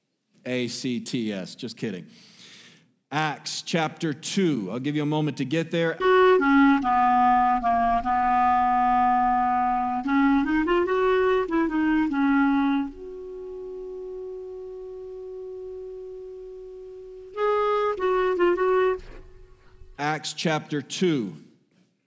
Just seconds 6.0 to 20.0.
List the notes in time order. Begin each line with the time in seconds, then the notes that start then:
6.00 F#4
6.39 C#4
6.82 B3
7.61 A#3
8.03 B3
10.04 C#4
10.44 D#4
10.65 F4
10.85 F#4
11.48 E4
11.68 D#4
12.08 C#4
12.88 F#4
17.34 G#4
17.97 F#4
18.36 F4
18.55 F#4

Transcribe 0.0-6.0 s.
A C T S, just kidding. Acts chapter 2. I'll give you a moment to get there.